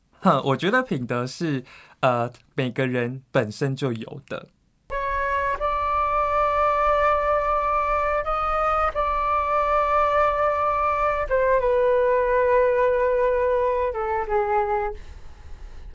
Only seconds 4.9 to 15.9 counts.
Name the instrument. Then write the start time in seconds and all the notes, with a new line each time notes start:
flute
4.90 C#5
5.59 D5
8.24 D#5
8.93 D5
11.29 C5
11.59 B4
13.93 A4
14.27 G#4